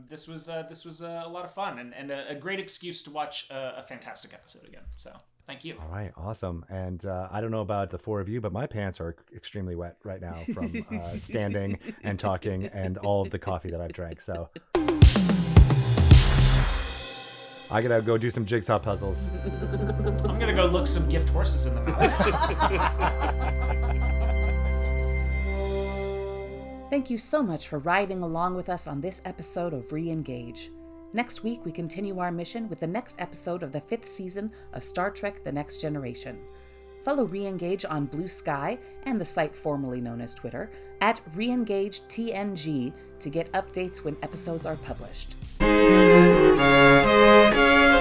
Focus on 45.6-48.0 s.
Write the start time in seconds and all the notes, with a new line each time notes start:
45.60 G#3 D#4 G#4 C5
45.88 F#3
46.06 F3 F4
46.33 D#3 F#4
46.56 C#3 G#4 C#5 F5
47.02 G#3 C5 D#5
47.53 C#4 C#5 F5
47.90 C5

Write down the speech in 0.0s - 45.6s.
This was uh, this was uh, a lot of fun and, and a, a great excuse to watch a, a fantastic episode again. So thank you. All right. Awesome. And uh, I don't know about the four of you, but my pants are extremely wet right now from uh, standing and talking and all of the coffee that I've drank. So. I gotta go do some jigsaw puzzles. I'm gonna go look some gift horses in the mouth. Thank you so much for riding along with us on this episode of Reengage. Next week, we continue our mission with the next episode of the fifth season of Star Trek The Next Generation. Follow Reengage on Blue Sky and the site formerly known as Twitter at ReengageTNG to get updates when episodes are published.